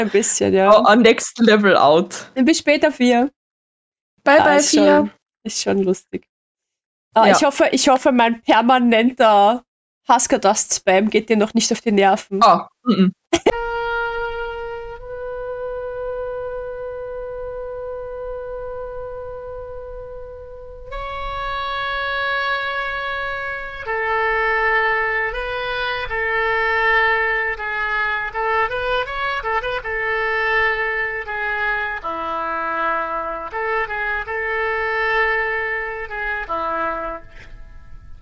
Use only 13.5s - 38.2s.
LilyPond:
\new Staff \with { instrumentName = "oboe" } { \time 4/4 \tempo 4 = 81 ais'2 b'2~ | b'1~ | b'2 cis''2~ | cis''2 a'2 |
b'4 a'2 gis'4 | a'8 b'8 cis''8 a'16 b'16 a'2 | gis'4 e'2 a'8 gis'8 | a'2~ a'8 gis'8 e'4 | }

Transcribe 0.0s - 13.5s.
ein bisschen, ja. a next level out. Bis später vier. Bye Ah, bye, ist Fia. schon, ist schon lustig. Ah, Ja. ich, hoffe, ich hoffe, mein permanenter Husker-Dust-Spam geht dir noch nicht auf die Nerven. Ah, mhm.